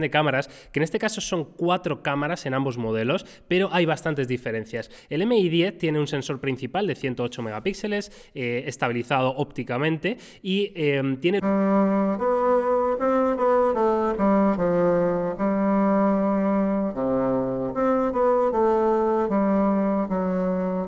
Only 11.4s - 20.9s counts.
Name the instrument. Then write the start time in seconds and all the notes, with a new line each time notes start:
bassoon
11.41 G3
12.18 B3
12.99 C4
13.37 B3
13.74 A3
14.18 G3
14.57 F3
15.37 G3
16.94 C3
17.74 C4
18.12 B3
18.51 A3
19.28 G3
20.08 F#3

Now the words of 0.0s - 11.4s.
de cámaras, que en este caso son cuatro cámaras en ambos modelos, pero hay bastantes diferencias. El MI10 tiene un sensor principal de 108 megapíxeles, eh, estabilizado ópticamente, y eh, tiene